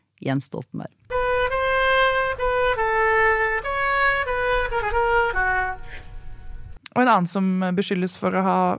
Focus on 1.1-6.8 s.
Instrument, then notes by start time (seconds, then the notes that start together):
oboe
1.10 B4
1.49 C5
2.38 B4
2.76 A4
3.63 C#5
4.26 B4
4.71 A#4
4.82 G#4
4.92 A#4
5.33 F#4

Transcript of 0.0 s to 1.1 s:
Jens Stoltenberg.